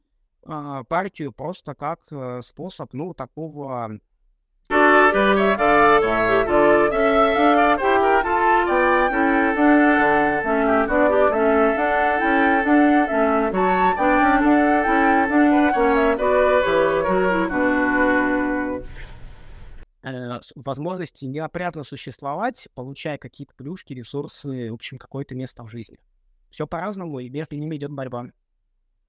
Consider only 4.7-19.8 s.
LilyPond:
<<
  \new Staff \with { instrumentName = "flute" } { \time 4/4 \tempo 4 = 136 d''4. e''8 f''4 e''4 | d''4 e''4 f''4 g''4 | a''4 g''2 fis''4~ | fis''4 e''4 d''4 e''4 |
fis''4 g''4 fis''4 e''4 | a''4 g''4 fis''4 g''4 | fis''4. e''8 d''4 cis''4~ | cis''4 b'2. | }
  \new Staff \with { instrumentName = "oboe" } { \time 4/4 a'4 b'8 cis''8 d''4 cis''4 | a'4 e''4. d''8 c''8 ais'8 | a'4 d''4 a'2~ | a'4. g'8 fis'8 d'8 a'4~ |
a'1 | cis''4 d''4 a'2~ | a'8 b'8 cis''4 b'2 | ais'4 fis'2. | }
  \new Staff \with { instrumentName = "clarinet" } { \time 4/4 fis'4 g'4 a'4. g'8 | f'4 a'2 g'4 | f'2 e'4 d'4~ | d'4 cis'4 d'8 g'8 cis'4 |
d'4 e'4 d'4 cis'4 | fis'4 d'2 e'4 | d'4 cis'4 fis'4 g'4 | fis'8 e'8 d'2. | }
  \new Staff \with { instrumentName = "bassoon" } { \time 4/4 d'4 g4 d4 a,4 | d4 cis'4 d'4 e'4 | f'4 b4 cis'4 d'4 | d4 a4 b4 a4 |
d'4 cis'4 d'4 a4 | fis4 b8 cis'8 d'4 cis'4 | d'4 ais4 b4 e4 | fis4 b,2. | }
>>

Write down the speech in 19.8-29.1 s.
возможности неопрятно существовать, получая какие-то плюшки, ресурсы, в общем, какое-то место в жизни. Все по-разному, и между ними идет борьба.